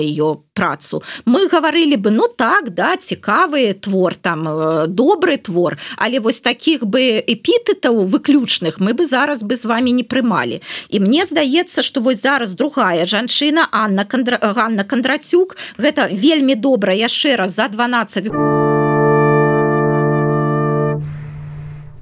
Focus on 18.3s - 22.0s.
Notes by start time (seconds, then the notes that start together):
18.30 D3 A3 F4 D5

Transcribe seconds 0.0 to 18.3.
ее працу. Мы гаварылі бы ну так да цікавы твор там э, добры твор але вось таких бы эпітэтаў выключных мы бы зараз бы з вами не прымалі. І мне здаецца что вось зараз другая жанчына Анна Кандра... Ганна кандрацюк гэта вельмі добра яшчэ раз за 12